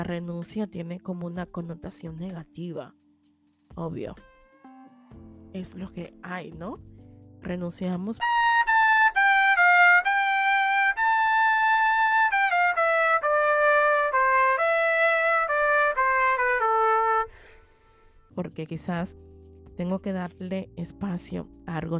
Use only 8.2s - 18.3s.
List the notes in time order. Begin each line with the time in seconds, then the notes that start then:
8.20 A#5
8.66 A5
9.15 G5
9.56 F5
10.04 G5
10.96 A5
12.31 G5
12.51 F5
12.75 E5
13.22 D5
14.12 C5
14.57 E5
15.48 D5
15.96 C5
16.37 B4
16.60 A4